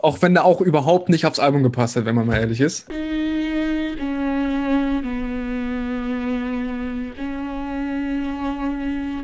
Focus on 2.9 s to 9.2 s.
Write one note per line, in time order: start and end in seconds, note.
2.90 3.95 D#4
3.99 5.02 C#4
5.02 7.13 B3
7.17 9.23 C#4